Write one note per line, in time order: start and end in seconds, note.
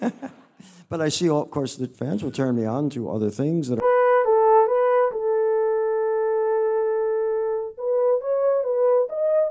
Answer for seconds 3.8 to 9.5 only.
3.80 4.24 B4
4.24 4.67 A4
4.67 5.11 B4
5.11 7.76 A4
7.77 8.20 B4
8.20 8.63 C#5
8.63 9.07 B4
9.09 9.50 D#5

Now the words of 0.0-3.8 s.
but I see, of course, that fans will turn me on to other things that